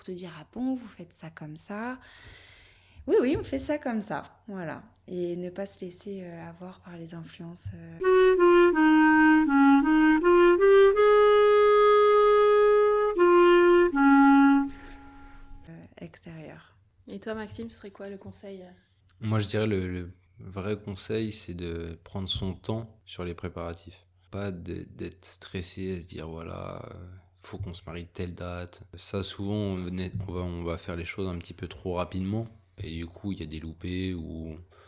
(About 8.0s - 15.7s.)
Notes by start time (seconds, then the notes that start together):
8.00 F#4
8.36 F4
8.72 D#4
9.45 C#4
9.81 D#4
10.21 F4
10.58 G4
10.93 G#4
13.16 F4
13.91 C#4